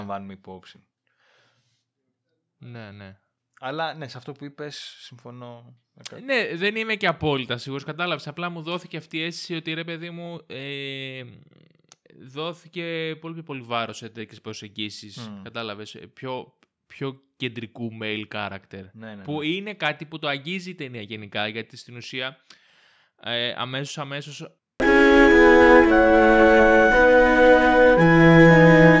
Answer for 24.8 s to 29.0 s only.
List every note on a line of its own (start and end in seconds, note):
24.80 25.31 C#4
24.80 26.91 E4
24.80 25.87 G#4
24.80 25.85 G#5
25.31 25.84 B3
25.85 26.90 A3
25.85 26.92 C#5
25.85 27.97 F#5
26.91 27.97 B3
26.91 27.96 D#4
26.91 29.00 B4
27.97 29.00 E3
27.97 28.49 E4
27.97 29.00 G#5
28.49 29.00 D#4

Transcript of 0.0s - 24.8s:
λαμβάνουμε υπόψη. Ναι, ναι. Αλλά ναι, σε αυτό που είπες, συμφωνώ. Ναι, δεν είμαι και απόλυτα σίγουρος. Κατάλαβες. Απλά μου δόθηκε αυτή η αίσθηση ότι ρε παιδί μου. Ε, δόθηκε πολύ πιο πολύ βάρος σε τέτοιες προσεγγίσεις. Mm. Κατάλαβες. Ε, πιο, πιο κεντρικού male character. Ναι, ναι, που ναι. είναι κάτι που το αγγίζει η ταινία γενικά. Γιατί στην ουσία ε, αμέσως αμέσως